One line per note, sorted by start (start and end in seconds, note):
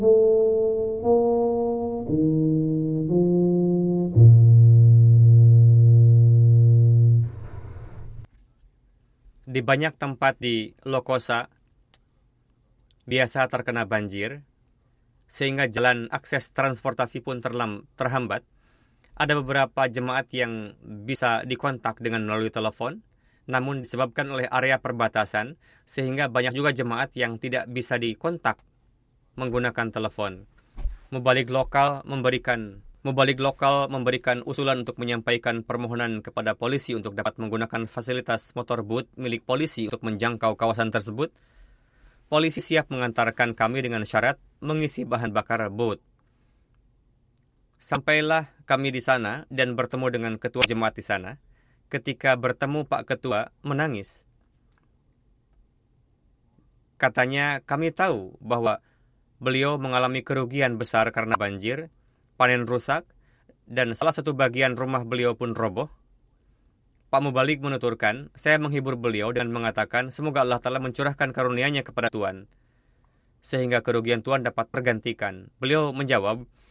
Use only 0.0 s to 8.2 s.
0.00 1.03 A3
1.03 2.06 A#3
2.08 3.08 D#3
3.08 4.11 F3
4.14 7.25 A#2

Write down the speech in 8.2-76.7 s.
di banyak tempat di Lokosa biasa terkena banjir sehingga jalan akses transportasi pun terlam, terhambat. Ada beberapa jemaat yang bisa dikontak dengan melalui telepon, namun disebabkan oleh area perbatasan sehingga banyak juga jemaat yang tidak bisa dikontak menggunakan telepon. Mubalik lokal memberikan Mubalik lokal memberikan usulan untuk menyampaikan permohonan kepada polisi untuk dapat menggunakan fasilitas motor boot milik polisi untuk menjangkau kawasan tersebut. Polisi siap mengantarkan kami dengan syarat mengisi bahan bakar boot. Sampailah kami di sana dan bertemu dengan ketua jemaat di sana. Ketika bertemu Pak Ketua menangis. Katanya kami tahu bahwa Beliau mengalami kerugian besar karena banjir, panen rusak, dan salah satu bagian rumah beliau pun roboh. Pak Mubalik menuturkan, saya menghibur beliau dan mengatakan semoga Allah Ta'ala mencurahkan karunia-Nya kepada Tuhan, sehingga kerugian Tuhan dapat tergantikan. Beliau menjawab,